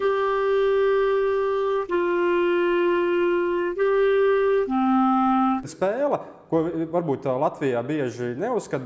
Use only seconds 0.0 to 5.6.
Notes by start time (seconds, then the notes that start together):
0.00 G4
1.88 F4
3.75 G4
4.67 C4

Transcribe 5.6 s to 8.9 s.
spēle, ko varbūt uh, Latvijā bieži neuzskata,